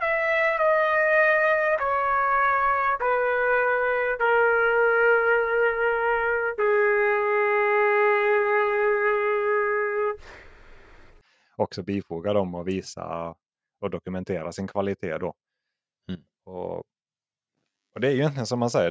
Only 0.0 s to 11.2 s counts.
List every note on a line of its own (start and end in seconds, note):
0.00 0.58 E5
0.58 1.78 D#5
1.78 2.98 C#5
3.00 4.19 B4
4.19 6.57 A#4
6.57 10.17 G#4